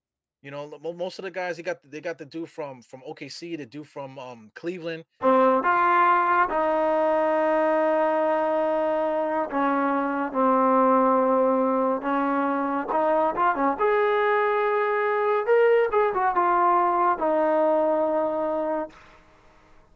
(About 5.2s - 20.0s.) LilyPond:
\new Staff \with { instrumentName = "trombone" } { \time 4/4 \tempo 4 = 140 c'4 f'2 dis'4~ | dis'1~ | dis'2 cis'2 | c'1 |
cis'2 dis'4 f'8 cis'8 | gis'1 | ais'4 gis'8 fis'8 f'2 | dis'1 | }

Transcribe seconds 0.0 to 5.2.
You know, most of the guys he got, they got the dude from from OKC, the dude from um Cleveland,